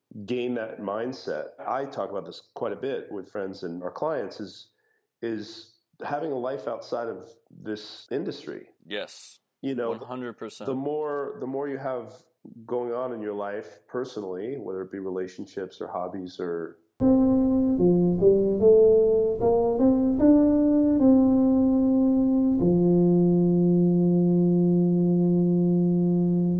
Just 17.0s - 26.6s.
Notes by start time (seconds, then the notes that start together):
17.00 C4
17.77 F3
18.20 G3
18.59 A3
19.40 A#3
19.79 C4
20.19 D4
20.99 C4
22.60 F3